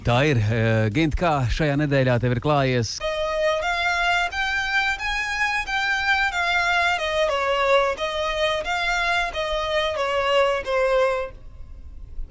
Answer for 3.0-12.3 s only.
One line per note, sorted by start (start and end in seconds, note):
3.00 3.62 D#5
3.62 4.28 F5
4.31 4.98 G5
4.98 5.65 G#5
5.66 6.32 G5
6.32 6.98 F5
6.98 7.28 D#5
7.28 7.95 C#5
7.97 8.64 D#5
8.64 9.31 F5
9.33 9.96 D#5
9.96 10.63 C#5
10.64 11.31 C5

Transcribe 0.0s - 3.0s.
Tā ir. Uh, Gint, kā šajā nedēļā tev ir klājies?